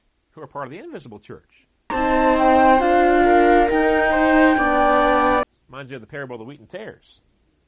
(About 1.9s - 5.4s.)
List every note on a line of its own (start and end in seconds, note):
1.90 2.80 C4
1.90 2.79 D#4
1.90 3.22 C5
1.90 2.36 A5
2.38 2.80 G5
2.79 3.68 D4
2.79 3.67 F4
2.79 3.68 F5
3.24 4.10 A#4
3.67 4.53 D#4
3.67 4.57 D#4
3.67 5.43 G5
4.10 4.55 C5
4.53 5.43 B3
4.53 5.41 D4
4.53 5.43 D5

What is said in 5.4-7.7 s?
Reminds you of the parable of the wheat and tares.